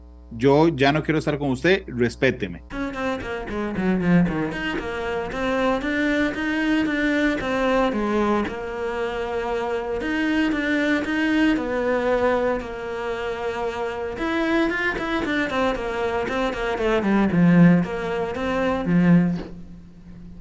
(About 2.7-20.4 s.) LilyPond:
\new Staff \with { instrumentName = "cello" } { \time 4/4 \tempo 4 = 115 cis'8 c'8 ais8 gis8 fis8 f8 dis8 dis'8 | ais4 c'4 d'4 dis'4 | d'4 c'4 gis4 ais4~ | ais2 dis'4 d'4 |
dis'4 b2 ais4~ | ais2 e'4 f'8 e'8 | d'8 c'8 ais4 c'8 ais8 a8 g8 | f4 ais4 c'4 f4 | }